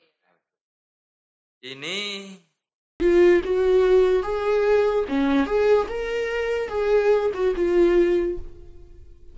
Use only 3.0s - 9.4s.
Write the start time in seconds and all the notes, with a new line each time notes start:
3.00 F4
3.43 F#4
4.22 G#4
5.08 C#4
5.46 G#4
5.88 A#4
6.68 G#4
7.33 F#4
7.55 F4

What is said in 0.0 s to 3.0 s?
Iya. Ini